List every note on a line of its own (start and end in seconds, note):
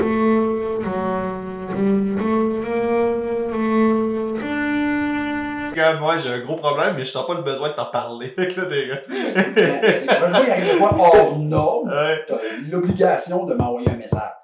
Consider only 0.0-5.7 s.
0.00 0.83 A3
0.83 1.72 F#3
1.74 2.18 G3
2.19 2.63 A3
2.64 3.52 A#3
3.52 4.40 A3
4.41 5.74 D4